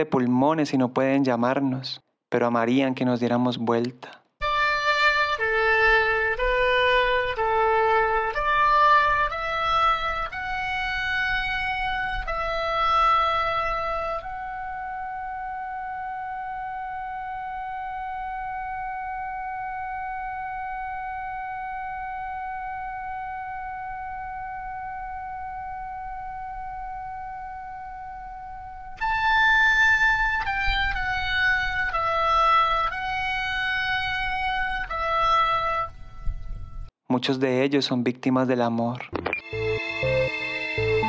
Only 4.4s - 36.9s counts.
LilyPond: \new Staff \with { instrumentName = "oboe" } { \time 4/4 \tempo 4 = 61 d''4 a'4 b'4 a'4 | d''4 e''4 fis''2 | e''2 fis''2~ | fis''1~ |
fis''1~ | fis''1~ | fis''4 a''4. g''8 fis''4 | e''4 fis''2 e''4 | }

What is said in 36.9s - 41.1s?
Muchos de ellos son víctimas del amor.